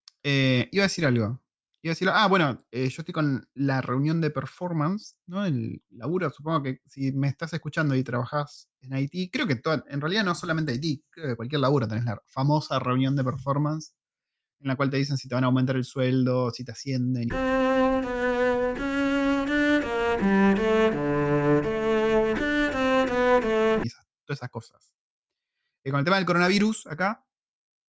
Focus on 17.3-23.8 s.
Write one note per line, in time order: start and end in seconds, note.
17.32 18.03 C4
18.03 18.75 B3
18.78 19.47 C#4
19.47 19.82 D4
19.82 20.18 A#3
20.20 20.56 G3
20.56 20.92 A3
20.92 21.63 D3
21.63 22.35 A3
22.38 22.72 D4
22.72 23.07 C4
23.07 23.42 B3
23.42 23.78 A3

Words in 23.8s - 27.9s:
y todas esas cosas. Eh, con el tema del coronavirus acá,